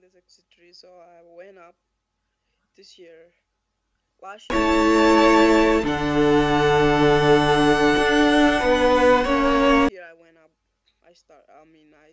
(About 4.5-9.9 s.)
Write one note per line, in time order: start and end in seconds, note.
4.50 5.83 A3
4.50 5.82 E4
4.50 5.80 C#5
4.50 5.84 A5
5.83 7.95 D3
5.83 9.26 D4
5.83 8.59 A4
5.83 9.89 F#5
7.97 8.62 D4
8.59 9.25 B3
8.59 9.24 B4
9.24 9.89 A#3
9.24 9.89 C#4
9.24 9.89 C#5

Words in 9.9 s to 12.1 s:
year I went up I start I mean I